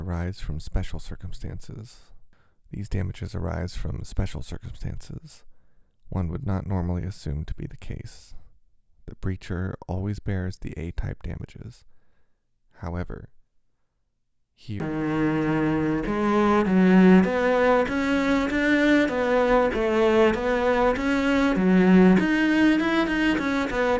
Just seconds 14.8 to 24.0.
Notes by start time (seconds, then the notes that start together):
14.80 D#3
16.06 G#3
16.65 F#3
17.24 B3
17.88 C#4
18.50 D4
19.08 B3
19.73 A3
20.34 B3
20.96 C#4
21.56 F#3
22.19 D#4
22.80 E4
23.07 D#4
23.38 C#4
23.70 B3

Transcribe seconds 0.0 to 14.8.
arise from special circumstances. These damages arise from special circumstances one would not normally assume to be the case. The breacher always bears the A type damages. However, he